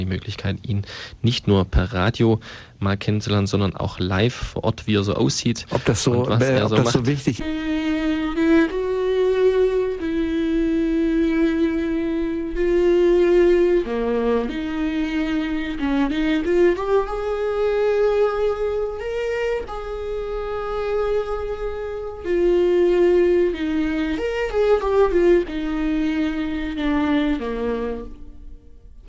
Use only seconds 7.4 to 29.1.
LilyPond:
\new Staff \with { instrumentName = "viola" } { \time 4/4 \tempo 4 = 93 dis'4. e'8 fis'2 | e'1 | f'2 ais4 dis'4~ | dis'4 cis'8 dis'8 f'8 g'8 gis'4~ |
gis'2 ais'4 gis'4~ | gis'2. f'4~ | f'4 dis'4 ais'8 gis'8 g'8 f'8 | dis'2 d'4 ais4 | }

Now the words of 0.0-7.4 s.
die Möglichkeit, ihn nicht nur per Radio mal kennenzulernen, sondern auch live vor Ort, wie er so aussieht sieht. Ob das so, ob so das so wichtig